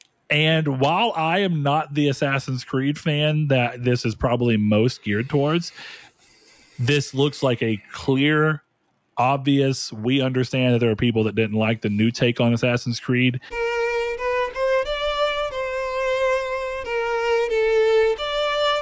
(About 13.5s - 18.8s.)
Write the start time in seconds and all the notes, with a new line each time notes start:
13.50 A#4
14.17 B4
14.54 C5
14.85 D5
15.51 C5
16.84 A#4
17.49 A4
18.18 D5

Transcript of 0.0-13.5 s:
And while I am not the Assassin's Creed fan that this is probably most geared towards, this looks like a clear, obvious. We understand that there are people that didn't like the new take on Assassin's Creed.